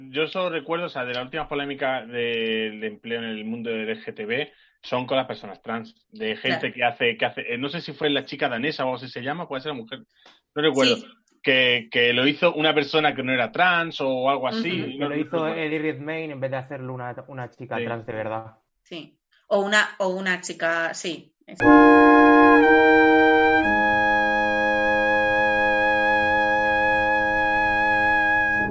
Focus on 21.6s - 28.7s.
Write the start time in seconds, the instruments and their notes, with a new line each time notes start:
21.60 tuba D4, trombone F4, horn A#4, trumpet G#5
22.60 trombone D#4, tuba D#4, trumpet G5
23.62 tuba G#3, horn C5, trumpet G#5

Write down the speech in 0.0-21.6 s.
yo solo recuerdo, o sea, de las últimas polémicas del empleo en el mundo del LGTB son con las personas trans, de gente Claro. que hace, que hace, eh, no sé si fue la chica danesa o algo así se llama, puede ser la mujer, no recuerdo, Sí. que, que lo hizo una persona que no era trans o algo así. No- lo hizo no- Eddie Redmayne en vez de hacerlo una, una chica Sí. trans de verdad. Sí. O una, o una chica, sí.